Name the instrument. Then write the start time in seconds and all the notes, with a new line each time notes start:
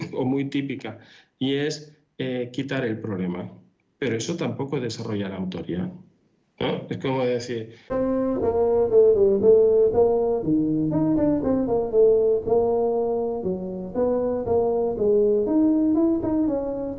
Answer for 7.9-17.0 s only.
tuba
7.90 C4
8.42 A#3
8.90 A3
9.14 G3
9.41 A3
9.93 A#3
10.43 D#3
10.91 D#4
11.17 D4
11.43 C4
11.67 A#3
11.91 A3
12.45 A#3
13.43 F#3
13.94 B3
14.46 A#3
14.98 G#3
15.46 D#4
15.94 E4
16.22 D#4
16.47 C#4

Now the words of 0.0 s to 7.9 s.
o muy típica y es eh, quitar el problema. Pero eso tampoco desarrolla la autoría. Es como decir,